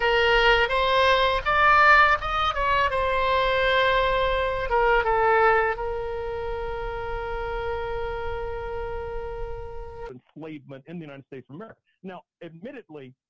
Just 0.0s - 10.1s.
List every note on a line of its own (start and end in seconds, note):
0.00 0.69 A#4
0.69 1.41 C5
1.45 2.17 D5
2.20 2.54 D#5
2.54 2.90 C#5
2.90 4.69 C5
4.69 5.04 A#4
5.04 5.76 A4
5.76 10.09 A#4